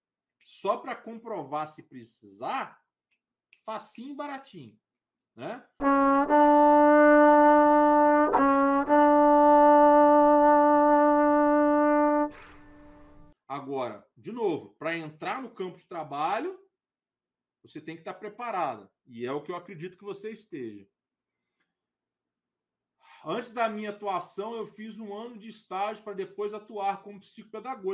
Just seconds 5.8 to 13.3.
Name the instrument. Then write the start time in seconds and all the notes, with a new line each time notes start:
trombone
5.80 C#4
6.28 D4
8.37 C#4
8.87 D4